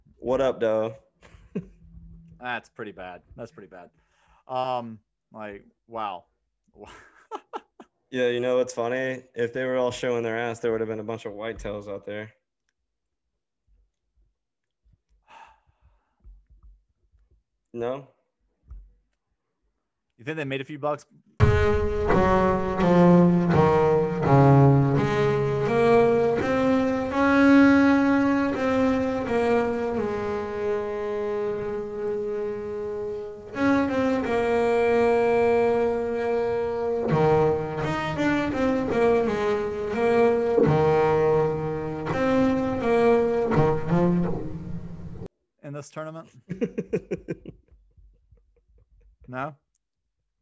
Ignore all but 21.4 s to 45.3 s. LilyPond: \new Staff \with { instrumentName = "double bass" } { \time 4/4 \tempo 4 = 84 gis4 fis4 f4 dis4 | cis4 gis4 ais4 c'4 | cis'2 c'4 ais4 | gis1~ |
gis4 cis'8 c'8 ais2~ | ais2 dis4 dis'8 d'8 | c'8 ais8 gis4 ais4 dis4~ | dis4 c'4 ais4 dis8 f8 | }